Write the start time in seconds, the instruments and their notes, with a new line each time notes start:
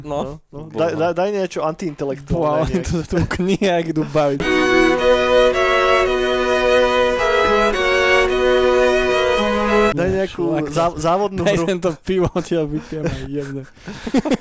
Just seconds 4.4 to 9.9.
4.40 cello B3, viola D#4, violin F#4 F#5
4.69 viola E4
4.96 viola F#4, violin B4 D#5
5.52 cello A#3, violin C#5 E5
6.05 cello B3, violin B4 D#5
7.16 cello A#3, viola G#4, violin E5
7.46 cello G#3
7.72 cello A#3, viola F#4, violin C#5 F#5
8.28 cello B3, violin B4 D#5
9.11 cello A#3
9.36 cello G#3, viola G#4
9.67 violin E5